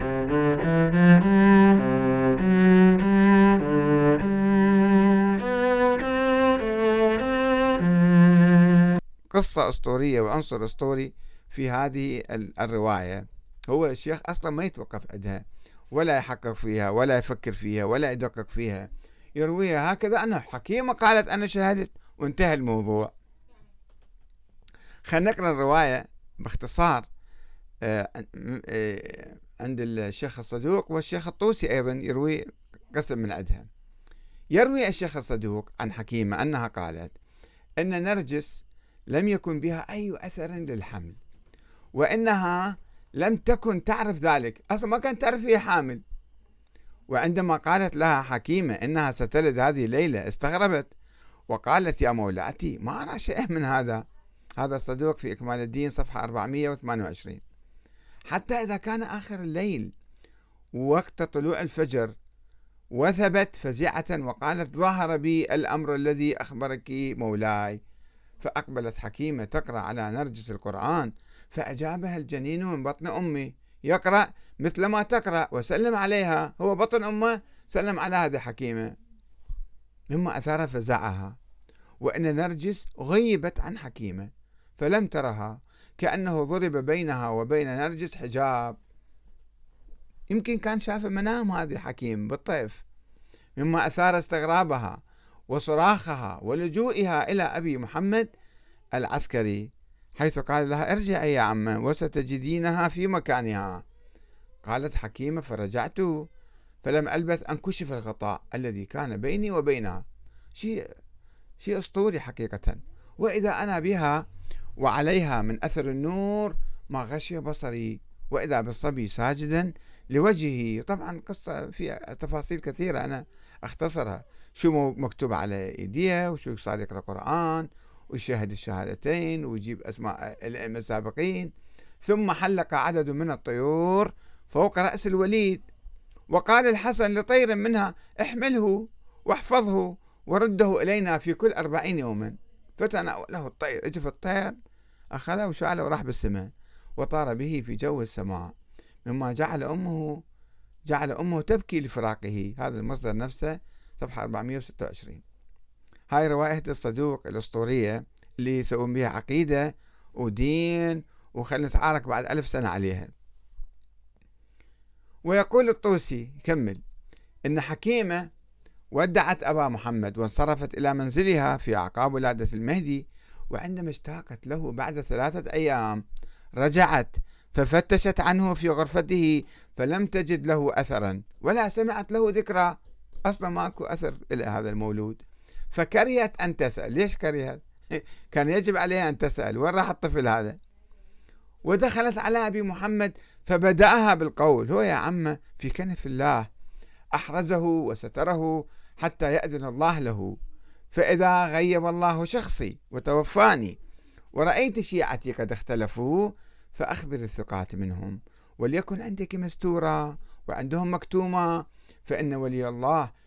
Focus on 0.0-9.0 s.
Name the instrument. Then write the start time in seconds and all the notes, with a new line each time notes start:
cello
0.00 C3
0.28 D3
0.63 E3
0.92 F3
1.21 G3
1.78 C3
2.39 F#3
3.01 G3
3.59 D3
4.20 G3
5.39 B3
6.01 C4
6.59 A3
7.19 C4
7.79 F3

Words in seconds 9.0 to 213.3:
قصة أسطورية وعنصر أسطوري في هذه الرواية. هو الشيخ أصلا ما يتوقف عندها ولا يحقق فيها ولا يفكر فيها ولا يدقق فيها. يرويها هكذا أنه حكيمة قالت أنا شهدت وانتهى الموضوع. خلينا نقرأ الرواية باختصار آه، آه، عند الشيخ الصدوق والشيخ الطوسي أيضا يروي قسم من عندها. يروي الشيخ الصدوق عن حكيمة أنها قالت أن نرجس لم يكن بها أي أثر للحمل وإنها لم تكن تعرف ذلك. أصلا ما كانت تعرف هي حامل. وعندما قالت لها حكيمة إنها ستلد هذه الليلة استغربت وقالت يا مولاتي ما أرى شيء من هذا. هذا الصدوق في إكمال الدين صفحة 428 حتى إذا كان آخر الليل وقت طلوع الفجر وثبت فزعة وقالت ظهر بي الأمر الذي أخبرك مولاي. فأقبلت حكيمة تقرأ على نرجس القرآن فأجابها الجنين من بطن أمي يقرأ مثل ما تقرأ وسلم عليها هو بطن أمه سلم على هذه حكيمة. مما أثار فزعها وأن نرجس غيبت عن حكيمة فلم ترها كأنه ضرب بينها وبين نرجس حجاب. يمكن كان شاف منام هذه حكيم بالطيف مما أثار استغرابها وصراخها ولجوئها إلى أبي محمد العسكري حيث قال لها ارجعي يا عمة وستجدينها في مكانها. قالت حكيمة فرجعت. فلم ألبث أن كشف الغطاء الذي كان بيني وبينها. شيء شيء أسطوري حقيقة. وإذا أنا بها وعليها من أثر النور ما غشي بصري وإذا بالصبي ساجدا لوجهه. طبعا قصة فيها تفاصيل كثيرة أنا أختصرها. شو مكتوب على إيديه وشو صار يقرأ قرآن ويشاهد الشهادتين ويجيب أسماء الأئمة السابقين ثم حلق عدد من الطيور فوق رأس الوليد. وقال الحسن لطير منها احمله واحفظه ورده إلينا في كل أربعين يوما. فتناوله الطير اجى في الطير أخذه وشعله وراح بالسماء وطار به في جو السماء. مما جعل أمه جعل أمه تبكي لفراقه. هذا المصدر نفسه صفحة 426 هاي رواية الصدوق الأسطورية اللي يسوون بها عقيدة ودين وخلنا نتعارك بعد ألف سنة عليها. ويقول الطوسي يكمل إن حكيمة ودعت أبا محمد وانصرفت إلى منزلها في أعقاب ولادة المهدي وعندما اشتاقت له بعد ثلاثة أيام رجعت ففتشت عنه في غرفته فلم تجد له أثرا ولا سمعت له ذكرى. أصلا ماكو أثر إلى هذا المولود. فكرهت أن تسأل. ليش كرهت؟ كان يجب عليها أن تسأل. وين راح الطفل هذا؟ ودخلت على أبي محمد فبدأها بالقول. هو يا عم في كنف الله أحرزه وستره حتى يأذن الله له. فإذا غيب الله شخصي وتوفاني ورأيت شيعتي قد اختلفوا فأخبر الثقات منهم وليكن عندك مستورة وعندهم مكتومة فإن ولي الله